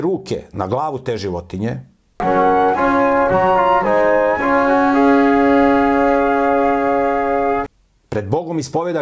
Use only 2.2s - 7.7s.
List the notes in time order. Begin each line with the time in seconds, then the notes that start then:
2.20 F#3 C#4 A#4 F#5
2.74 C#4 F4 C#5 G#5
3.29 F#3 F#4 A#5
3.56 F4
3.82 G#3 D#4 C5 G#5
4.37 C#4 F4 C#5
4.68 F#4
4.93 G#4 F5